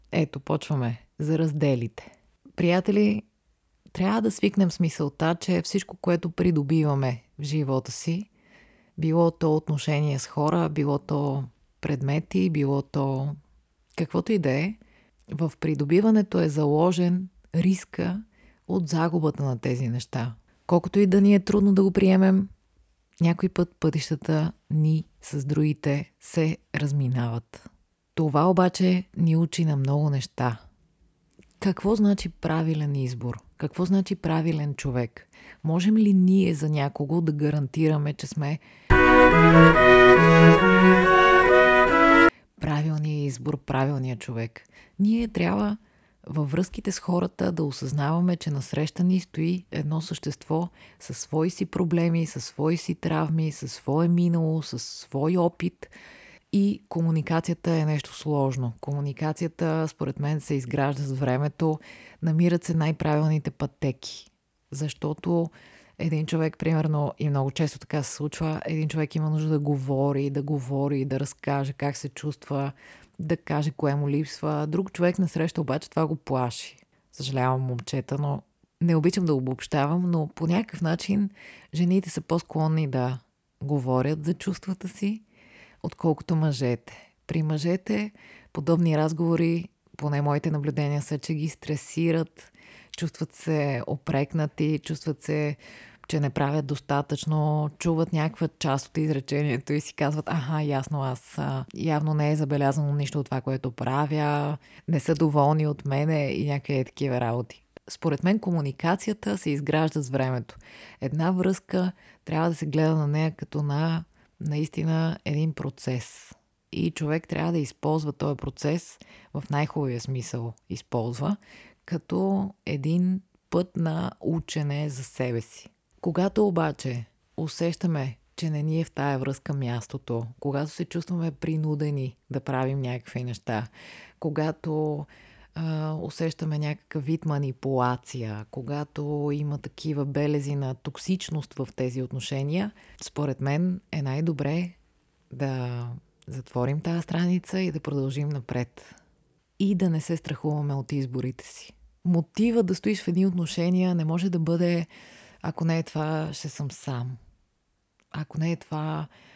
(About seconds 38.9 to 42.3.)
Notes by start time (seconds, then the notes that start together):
38.90 B3 D#4 F#4 B4
39.31 E3 E4 G#4
39.51 A#4 C#5
39.73 B2 F#4 B4 D#5
40.15 E3 G#4 C#5
40.58 F#3 F#4 A#4
40.82 B4
41.02 A#3 C#5 F#5
41.42 B4 D#5
41.49 B3
41.88 C#4 E4 E5
42.10 A#4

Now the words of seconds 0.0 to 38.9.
Ето, почваме. За разделите. Приятели, трябва да свикнем с мисълта, че всичко, което придобиваме в живота си, било то отношение с хора, било то предмети, било то каквото и да е, в придобиването е заложен риска от загубата на тези неща. Колкото и да ни е трудно да го приемем, някой път пътищата ни с другите се разминават. Това обаче ни учи на много неща. Какво значи правилен избор? Какво значи правилен човек? Можем ли ние за някого да гарантираме, че сме